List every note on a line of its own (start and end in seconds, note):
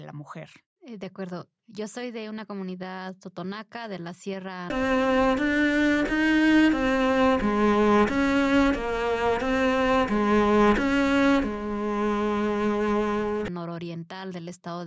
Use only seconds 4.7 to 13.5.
4.70 5.37 C4
5.37 6.05 D4
6.08 6.72 D#4
6.72 7.39 C4
7.41 8.08 G#3
8.08 8.74 C#4
8.74 9.40 A#3
9.40 10.08 C4
10.09 10.76 G#3
10.77 11.43 C#4
11.43 13.45 G#3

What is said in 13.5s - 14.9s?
Nororiental del estado